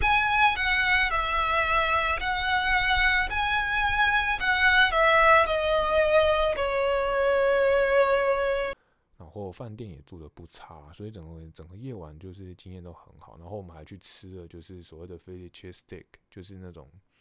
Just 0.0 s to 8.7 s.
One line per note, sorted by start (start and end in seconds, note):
0.01 0.56 G#5
0.56 1.10 F#5
1.10 2.19 E5
2.20 3.29 F#5
3.30 4.39 G#5
4.39 4.91 F#5
4.91 5.45 E5
5.45 6.55 D#5
6.56 8.73 C#5